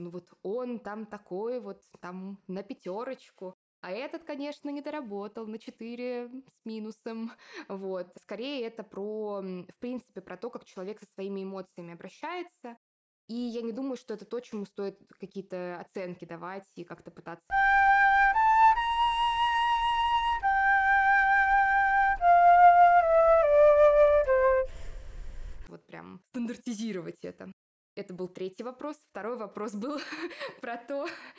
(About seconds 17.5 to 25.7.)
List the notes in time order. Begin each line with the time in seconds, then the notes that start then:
17.50 G5
18.33 A5
18.75 A#5
20.41 G5
22.19 F5
23.01 E5
23.42 D5
24.25 C5